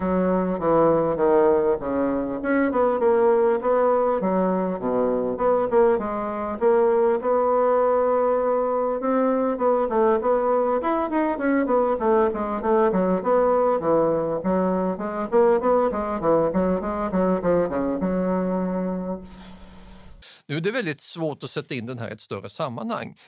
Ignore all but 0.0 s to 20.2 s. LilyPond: \new Staff \with { instrumentName = "bassoon" } { \time 4/4 \tempo 4 = 100 fis4 e4 dis4 cis4 | cis'8 b8 ais4 b4 fis4 | b,4 b8 ais8 gis4 ais4 | b2. c'4 |
b8 a8 b4 e'8 dis'8 cis'8 b8 | a8 gis8 a8 fis8 b4 e4 | fis4 gis8 ais8 b8 gis8 e8 fis8 | gis8 fis8 f8 cis8 fis2 | }